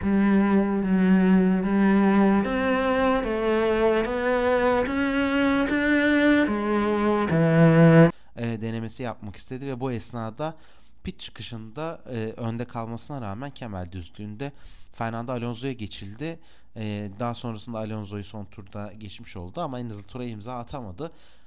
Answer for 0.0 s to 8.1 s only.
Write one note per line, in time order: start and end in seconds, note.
0.02 0.83 G3
0.83 1.63 F#3
1.63 2.44 G3
2.44 3.23 C4
3.23 4.04 A3
4.04 4.85 B3
4.86 5.67 C#4
5.69 6.46 D4
6.46 7.28 G#3
7.30 8.10 E3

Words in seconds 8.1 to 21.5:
e, denemesi yapmak istedi ve bu esnada pit çıkışında e, önde kalmasına rağmen kemer düzlüğünde Fernando Alonso'ya geçildi. E, daha sonrasında Alonso'yu son turda geçmiş oldu ama en hızlı tura imza atamadı.